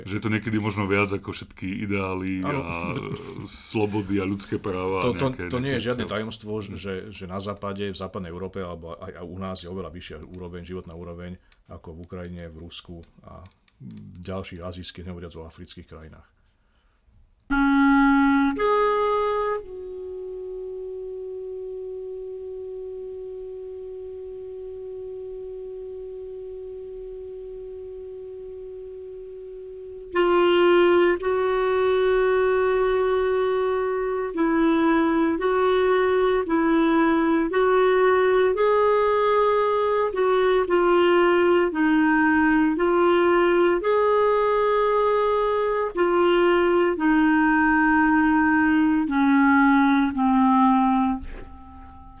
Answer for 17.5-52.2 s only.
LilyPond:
\new Staff \with { instrumentName = "clarinet" } { \time 4/4 \tempo 4 = 57 cis'4 gis'4 fis'2~ | fis'1~ | fis'1 | f'4 fis'2. |
e'4 fis'4 e'4 fis'4 | gis'4. fis'8 f'4 dis'4 | f'4 gis'2 f'4 | dis'2 cis'4 c'4 | }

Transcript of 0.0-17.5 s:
Že je to niekedy možno viac ako všetky ideály ano. a slobody a ľudské práva. To, to, nejaké, to nie je žiadne tajomstvo, že, že na západe, v západnej Európe alebo aj, aj u nás je oveľa vyššia úroveň, životná úroveň ako v Ukrajine, v Rusku a ďalších azijských, nehovoriac o afrických krajinách.